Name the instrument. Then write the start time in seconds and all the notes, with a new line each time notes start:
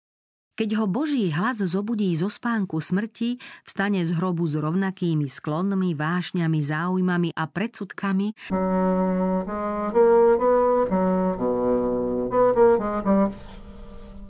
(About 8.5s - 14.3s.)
bassoon
8.50 F#3
9.45 G#3
9.92 A#3
10.37 B3
10.89 F#3
11.36 B2
12.30 B3
12.54 A#3
12.78 G#3
13.04 G3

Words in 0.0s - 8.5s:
Keď ho Boží hlas zobudí zo spánku smrti, vstane z hrobu s rovnakými sklonmi, vášňami, záujmami a predsudkami,